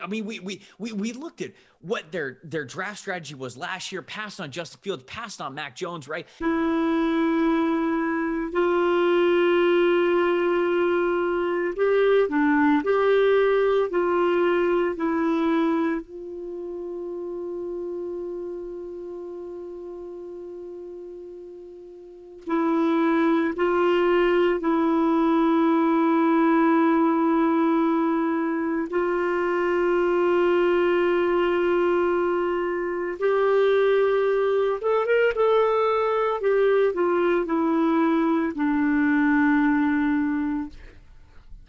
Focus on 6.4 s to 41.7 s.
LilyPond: \new Staff \with { instrumentName = "clarinet" } { \time 4/4 \tempo 4 = 56 e'2 f'2~ | f'4 g'8 d'8 g'4 f'4 | e'4 f'2.~ | f'2. e'4 |
f'4 e'2.~ | e'4 f'2.~ | f'4 g'4. a'16 ais'16 a'4 | g'8 f'8 e'4 d'2 | }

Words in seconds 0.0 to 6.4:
I mean, we we we we looked at what their their draft strategy was last year, passed on Justin Fields, passed on Mac Jones, right?